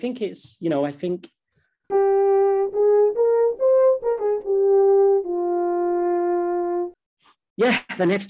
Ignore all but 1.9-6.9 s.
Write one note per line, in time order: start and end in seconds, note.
1.90 2.72 G4
2.72 3.14 G#4
3.15 3.57 A#4
3.59 4.01 C5
4.02 4.18 A#4
4.18 4.39 G#4
4.44 5.24 G4
5.24 6.91 F4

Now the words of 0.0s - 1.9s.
think it's you know. I think